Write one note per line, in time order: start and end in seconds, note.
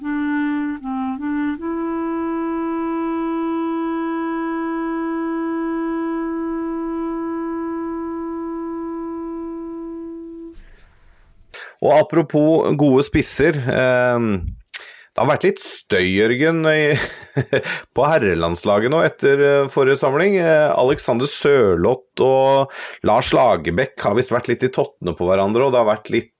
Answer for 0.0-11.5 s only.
0.00 0.78 D4
0.80 1.18 C4
1.18 1.57 D4
1.57 10.53 E4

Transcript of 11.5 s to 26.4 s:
Og apropos gode spisser. Eh, det har vært litt støy, Jørgen, på herrelandslaget nå etter eh, forrige samling. Eh, Alexander Sørloth og Lars Lagerbäck har visst vært litt i tottene på hverandre, og det har vært litt,